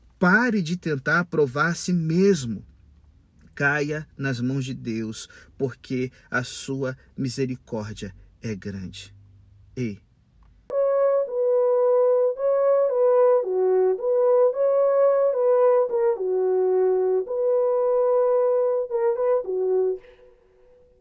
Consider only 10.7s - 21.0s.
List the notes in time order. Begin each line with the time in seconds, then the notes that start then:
10.70 C#5
11.27 B4
12.36 C#5
12.89 B4
13.43 F#4
13.98 B4
14.53 C#5
15.33 B4
15.89 A#4
16.16 F#4
17.27 B4
18.89 A#4
19.16 B4
19.44 F#4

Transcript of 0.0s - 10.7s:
pare de tentar provar a si mesmo. Caia nas mãos de Deus, porque a sua misericórdia é grande. Ei,